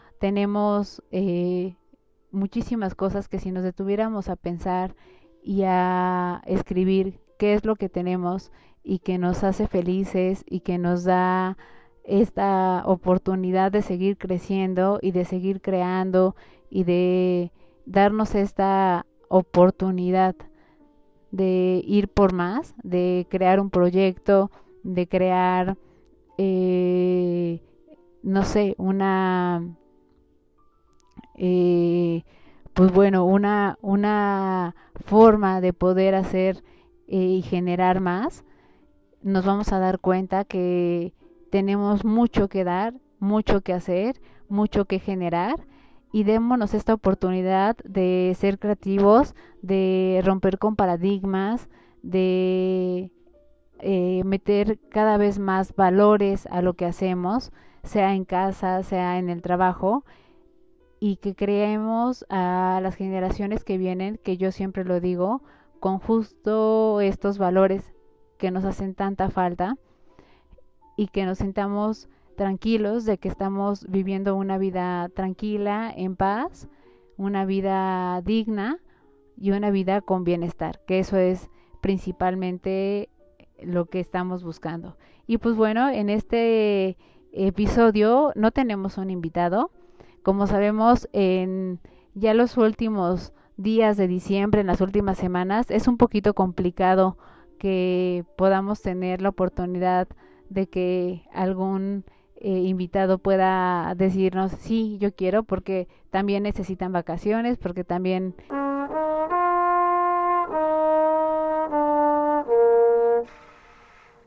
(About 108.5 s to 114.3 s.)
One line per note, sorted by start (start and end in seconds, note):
108.50 108.89 C#4
108.91 109.29 D#4
109.29 110.48 F4
110.51 111.69 D#4
111.69 112.45 D4
112.45 113.24 A#3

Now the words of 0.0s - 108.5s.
tenemos eh, muchísimas cosas que si nos detuviéramos a pensar y a escribir qué es lo que tenemos y que nos hace felices y que nos da esta oportunidad de seguir creciendo y de seguir creando y de darnos esta oportunidad de ir por más, de crear un proyecto, de crear, eh, no sé, una eh, pues bueno, una, una forma de poder hacer eh, y generar más, nos vamos a dar cuenta que tenemos mucho que dar, mucho que hacer, mucho que generar y démonos esta oportunidad de ser creativos, de romper con paradigmas, de eh, meter cada vez más valores a lo que hacemos, sea en casa, sea en el trabajo, y que creemos a las generaciones que vienen, que yo siempre lo digo, con justo estos valores que nos hacen tanta falta y que nos sintamos tranquilos de que estamos viviendo una vida tranquila, en paz, una vida digna y una vida con bienestar, que eso es principalmente lo que estamos buscando. Y pues bueno, en este episodio no tenemos un invitado. Como sabemos, en ya los últimos días de diciembre, en las últimas semanas, es un poquito complicado que podamos tener la oportunidad que algún eh, invitado pueda decirnos, sí, yo quiero, porque también necesitan vacaciones, porque también